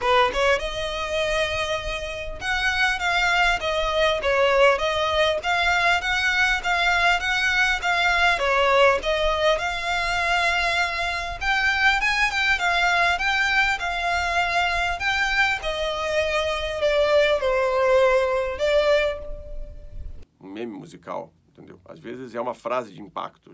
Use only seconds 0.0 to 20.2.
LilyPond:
\new Staff \with { instrumentName = "violin" } { \time 4/4 \tempo 4 = 100 b'8 cis''8 dis''2. | fis''4 f''4 dis''4 cis''4 | dis''4 f''4 fis''4 f''4 | fis''4 f''4 cis''4 dis''4 |
f''2. g''4 | gis''8 g''8 f''4 g''4 f''4~ | f''4 g''4 dis''2 | d''4 c''2 d''4 | }